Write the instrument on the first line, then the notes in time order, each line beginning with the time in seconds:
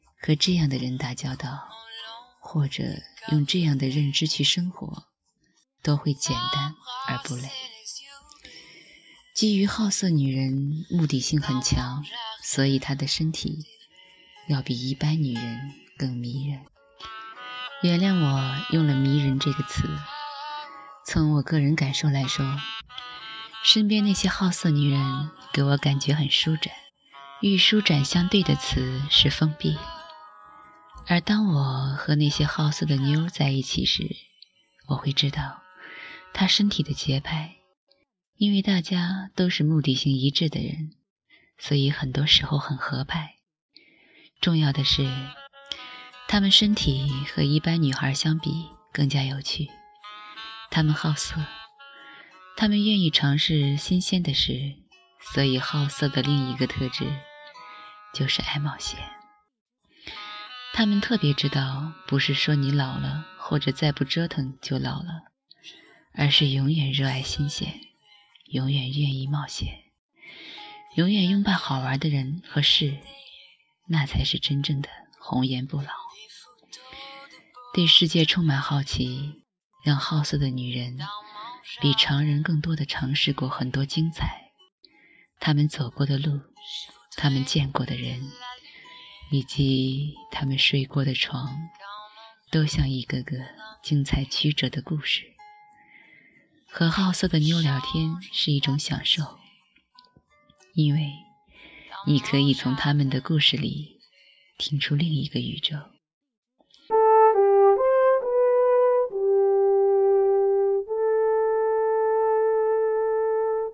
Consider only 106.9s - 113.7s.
horn
106.90 A4
107.34 G4
107.76 C5
108.22 B4
109.11 G4
110.86 A4